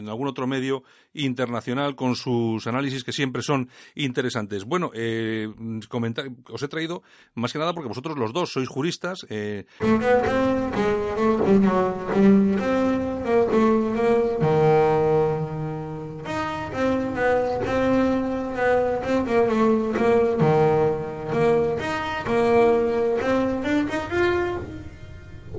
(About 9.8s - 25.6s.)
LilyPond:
\new Staff \with { instrumentName = "double bass" } { \time 4/4 \tempo 4 = 130 a8 b8 c'4 gis4 a8 g8 | fis4 g4 c'4. ais8 | a4 ais4 dis2~ | dis2 dis'4 c'4 |
b4 c'2 b4 | c'8 ais8 a4 ais4 dis4~ | dis4 ais4 dis'4 ais4~ | ais4 c'4 d'8 dis'8 f'4 | }